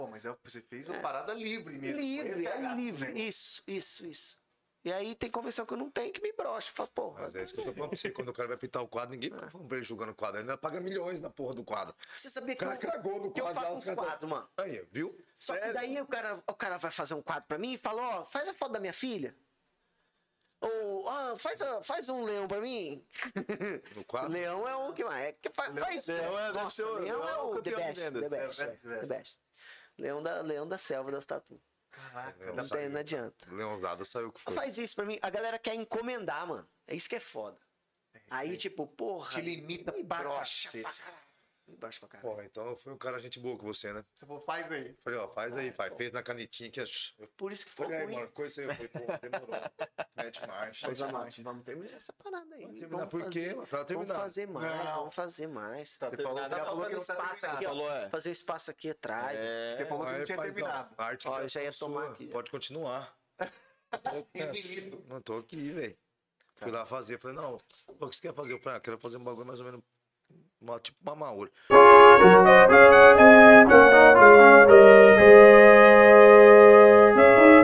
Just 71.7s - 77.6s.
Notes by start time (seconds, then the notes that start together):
71.70 C#4 F4 G#4 C#5
72.18 F#3 F#4 A#4
72.45 C5 D#5
72.68 C#4 G#4 C#5 F5
72.91 F#5
73.15 C4 D#5 G#5
73.66 A#3 C#4 C#5 F#5
73.92 D#4
74.14 G#3 F4 F5
74.39 C#4
74.67 G3 A#4 D#5
75.17 G#3 G#4 C5
77.15 C#4 C#5 E5
77.36 D#4